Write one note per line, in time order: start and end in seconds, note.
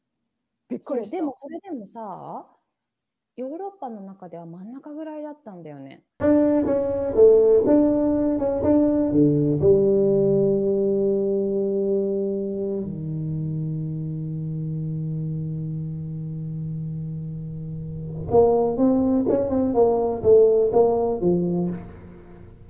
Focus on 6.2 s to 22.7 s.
6.20 6.65 D4
6.65 7.13 C#4
7.15 7.63 A3
7.66 8.38 D4
8.38 8.62 C#4
8.63 9.11 D4
9.11 9.60 D3
9.60 12.83 G3
12.83 18.27 D#3
18.30 18.77 A#3
18.77 19.25 C4
19.29 19.49 C#4
19.49 19.74 C4
19.74 20.22 A#3
20.22 20.71 A3
20.72 21.20 A#3
21.20 21.69 F3